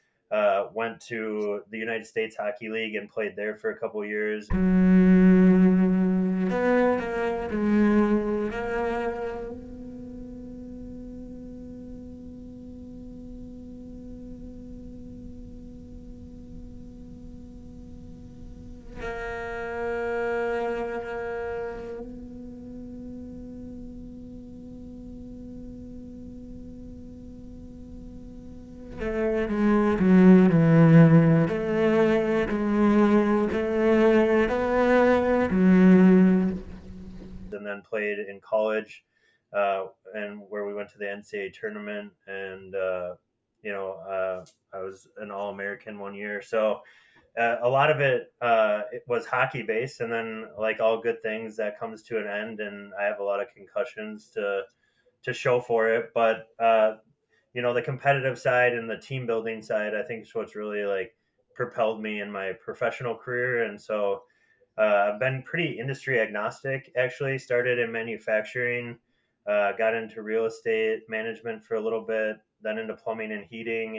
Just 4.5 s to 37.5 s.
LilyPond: \new Staff \with { instrumentName = "cello" } { \time 4/4 \tempo 4 = 60 fis2 b8 ais8 gis4 | ais4 b2.~ | b1~ | b2~ b8 ais4.~ |
ais4. b2~ b8~ | b1~ | b8 a8 gis8 fis8 e4 a4 | gis4 a4 b4 fis4 | }